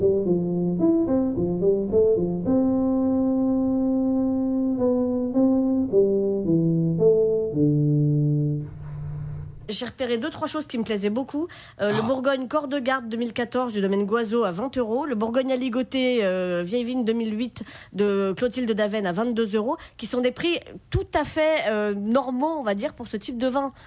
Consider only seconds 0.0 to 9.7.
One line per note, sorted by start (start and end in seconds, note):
0.00 0.25 G3
0.25 0.79 F3
0.79 1.06 E4
1.07 1.34 C4
1.36 1.60 F3
1.60 1.88 G3
1.91 2.16 A3
2.16 2.44 F3
2.45 4.78 C4
4.78 5.33 B3
5.33 5.88 C4
5.91 6.44 G3
6.44 6.98 E3
6.98 7.53 A3
7.53 8.63 D3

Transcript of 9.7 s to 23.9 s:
repéré deux, trois choses qui me plaisaient beaucoup. Euh, Ah. Le Bourgogne Corps de Garde 2014 du domaine Goiseau à 20 euros. Le Bourgogne Aligoté euh, Vieille Vigne 2008 de Clotilde Daven à 22 euros, qui sont des prix tout à fait euh, normaux, on va dire, pour ce type de vin.